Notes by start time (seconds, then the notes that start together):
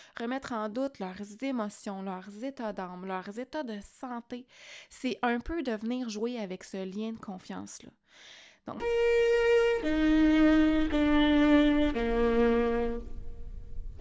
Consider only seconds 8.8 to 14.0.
8.80 A#4
9.82 D#4
10.91 D4
11.94 A#3